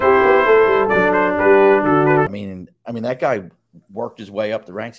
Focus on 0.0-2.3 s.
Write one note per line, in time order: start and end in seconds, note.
0.00 0.20 C4
0.00 0.90 E4
0.00 0.45 G4
0.00 0.88 C5
0.24 0.46 B3
0.45 0.66 A3
0.45 1.36 A4
0.66 0.89 G3
0.88 1.39 F#3
0.88 2.27 D4
0.88 1.11 D5
1.12 1.35 C5
1.37 1.82 G3
1.37 1.83 G4
1.37 1.83 B4
1.82 2.27 D3
1.82 2.27 F#4
1.82 2.05 A4
2.05 2.16 B4
2.16 2.27 A4